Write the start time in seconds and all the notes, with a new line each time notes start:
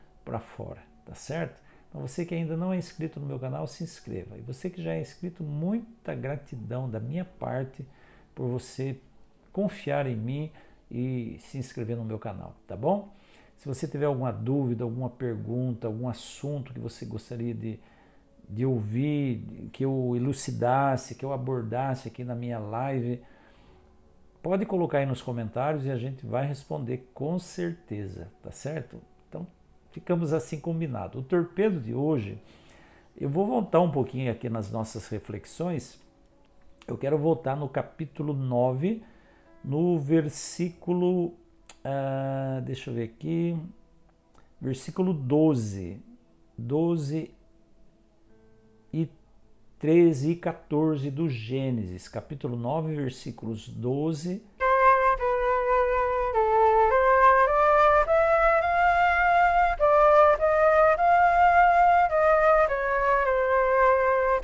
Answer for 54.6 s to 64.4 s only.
54.60 C5
55.18 B4
56.33 A4
56.90 C5
57.46 D5
58.06 E5
58.61 F5
59.79 D5
60.38 D#5
60.96 F5
62.09 D#5
62.68 C#5
63.25 C5